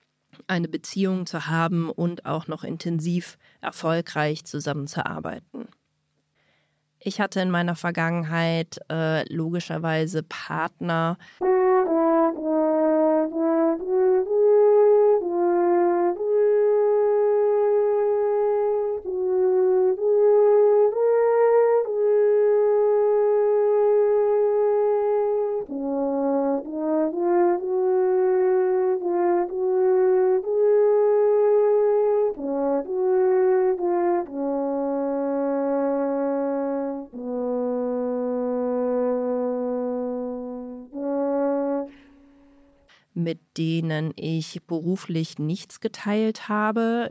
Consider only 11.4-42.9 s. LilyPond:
\new Staff \with { instrumentName = "horn" } { \time 4/4 \tempo 4 = 63 fis'8 e'8 dis'4 e'8 fis'8 gis'4 | f'4 gis'2. | fis'4 gis'4 ais'4 gis'4~ | gis'2. cis'4 |
dis'8 f'8 fis'4. f'8 fis'4 | gis'2 cis'8 fis'4 f'8 | cis'2. b4~ | b2. cis'4 | }